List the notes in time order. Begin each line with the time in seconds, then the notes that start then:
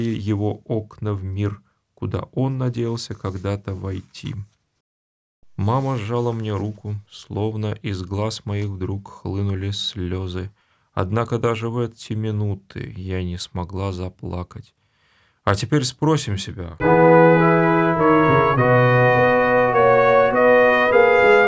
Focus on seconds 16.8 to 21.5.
16.80 E3 B3 G#4 B4
17.39 E4
17.95 D#3 A#4 C#5
18.28 C#3
18.55 B2 F#4 B4 D#5
19.15 B3
19.72 A#3 C#5
20.31 B3 B4 D#5
20.90 A#3 G#4 F5
21.22 G#3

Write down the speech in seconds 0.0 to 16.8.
его окна в мир– куда он надеялся когда-то войти. Мама сжала мне руку, словно из глаз моих вдруг хлынули слезы. Однако даже в эти минуты я не смогла заплакать. А теперь спросим себя,